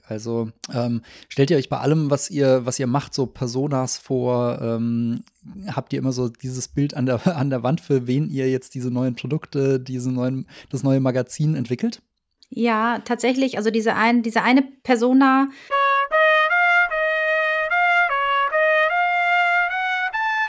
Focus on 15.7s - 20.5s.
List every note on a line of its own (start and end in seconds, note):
15.70 16.09 C#5
16.11 16.49 D#5
16.49 16.89 F5
16.89 17.69 D#5
17.69 18.09 F5
18.09 18.49 C#5
18.51 18.89 D#5
18.89 19.69 F5
19.69 20.09 F#5
20.12 20.48 A5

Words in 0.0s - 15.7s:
Also ähm, stellt ihr euch bei allem, was ihr, was ihr macht, so Personas vor? Ähm, habt ihr immer so dieses Bild an der, an der Wand, für wen ihr jetzt diese neuen Produkte, diese neuen, das neue Magazin entwickelt? Ja, tatsächlich. Also diese, ein, diese eine Persona